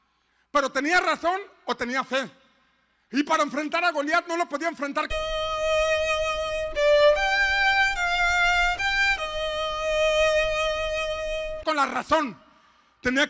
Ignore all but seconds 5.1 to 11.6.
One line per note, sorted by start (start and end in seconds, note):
5.10 6.72 D#5
6.75 7.15 D5
7.15 7.95 G5
7.95 8.77 F5
8.78 9.17 G5
9.17 11.62 D#5